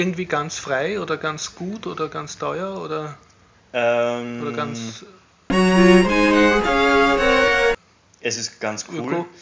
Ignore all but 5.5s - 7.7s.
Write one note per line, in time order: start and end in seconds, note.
5.50 6.04 F#3
5.50 5.75 F#4
5.50 6.03 C#5
5.50 6.08 A#5
5.75 6.04 F4
6.03 6.60 G#3
6.03 6.59 C5
6.03 6.33 G#5
6.10 6.50 D#4
6.33 6.61 F#5
6.50 7.20 G#4
6.64 7.17 C#4
6.64 7.75 C#5
6.64 7.17 F5
7.17 7.45 C4
7.17 7.75 A#4
7.17 7.73 F#5
7.46 7.74 A#3